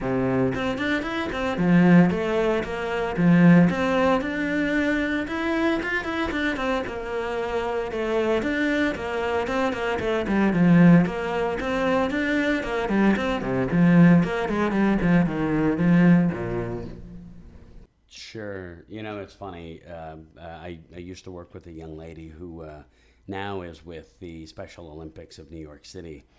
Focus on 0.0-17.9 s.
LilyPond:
\new Staff \with { instrumentName = "cello" } { \time 4/4 \tempo 4 = 114 c4 c'8 d'8 e'8 c'8 f4 | a4 ais4 f4 c'4 | d'2 e'4 f'8 e'8 | d'8 c'8 ais2 a4 |
d'4 ais4 c'8 ais8 a8 g8 | f4 ais4 c'4 d'4 | ais8 g8 c'8 c8 f4 ais8 gis8 | g8 f8 dis4 f4 ais,4 | }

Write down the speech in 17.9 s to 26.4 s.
Sure. You know, it's funny. Uh, I, I used to work with a young lady who uh, now is with the Special Olympics of New York City.